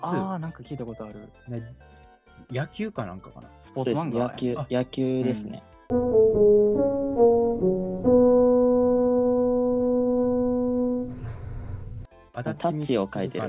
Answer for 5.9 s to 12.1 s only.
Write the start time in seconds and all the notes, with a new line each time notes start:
5.90 B3
6.11 A3
6.34 G#3
6.75 C#4
7.16 A#3
7.60 F#3
8.04 B3